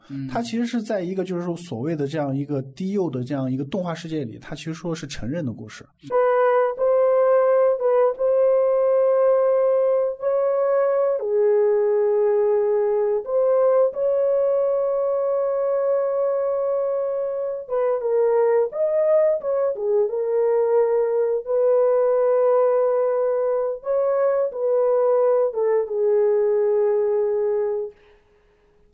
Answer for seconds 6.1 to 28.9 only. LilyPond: \new Staff \with { instrumentName = "horn" } { \time 4/4 \tempo 4 = 88 b'4 c''4. b'8 c''4~ | c''2 cis''4. gis'8~ | gis'2~ gis'8 c''4 cis''8~ | cis''1~ |
cis''4 b'8 ais'4 dis''4 cis''8 | gis'8 ais'2 b'4.~ | b'2 cis''4 b'4~ | b'8 a'8 gis'2. | }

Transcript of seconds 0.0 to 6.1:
它其实是在一个就是说所谓的这样一个低幼的这样一个动画世界里，它其实说是成人的故事，